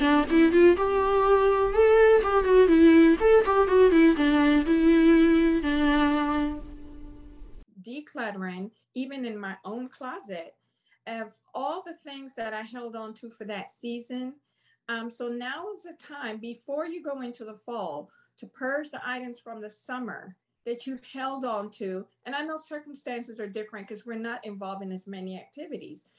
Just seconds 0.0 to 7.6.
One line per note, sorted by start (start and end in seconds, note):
0.00 0.24 D4
0.30 0.52 E4
0.52 0.76 F4
0.77 1.73 G4
1.73 2.22 A4
2.23 2.44 G4
2.44 2.67 F#4
2.67 3.16 E4
3.20 3.44 A4
3.45 3.67 G4
3.67 3.91 F#4
3.91 4.16 E4
4.16 4.65 D4
4.65 5.62 E4
5.62 6.60 D4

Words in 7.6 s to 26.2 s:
decluttering, even in my own closet, of all the things that I held on to for that season. Um, so now is the time before you go into the fall to purge the items from the summer that you held on to. And I know circumstances are different because we're not involved in as many activities,